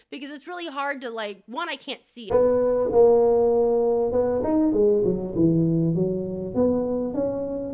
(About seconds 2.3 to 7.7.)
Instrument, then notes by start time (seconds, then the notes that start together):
tuba
2.30 B3
2.92 A#3
4.12 B3
4.43 D#4
4.72 G#3
5.04 F#3
5.35 E3
5.94 F#3
6.55 B3
7.13 C#4